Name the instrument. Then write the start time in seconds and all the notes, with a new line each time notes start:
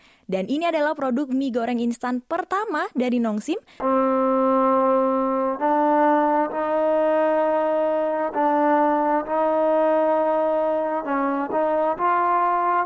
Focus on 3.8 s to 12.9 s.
trombone
3.80 C4
5.59 D4
6.51 D#4
8.34 D4
9.25 D#4
11.04 C#4
11.51 D#4
11.97 F4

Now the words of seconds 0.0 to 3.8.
Dan ini adalah produk mie goreng instan pertama dari Nongsim,